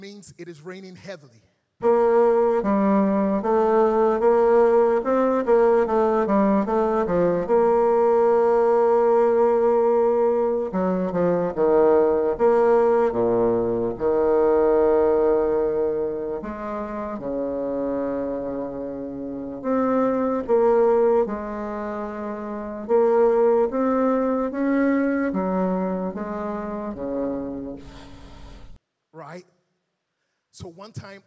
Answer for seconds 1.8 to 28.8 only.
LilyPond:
\new Staff \with { instrumentName = "bassoon" } { \time 4/4 \tempo 4 = 74 ais4 g4 a4 ais4 | c'8 ais8 a8 g8 a8 f8 ais4~ | ais2. fis8 f8 | dis4 ais4 ais,4 dis4~ |
dis2 gis4 cis4~ | cis2 c'4 ais4 | gis2 ais4 c'4 | cis'4 fis4 gis4 cis4 | }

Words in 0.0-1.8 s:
means it is raining heavily,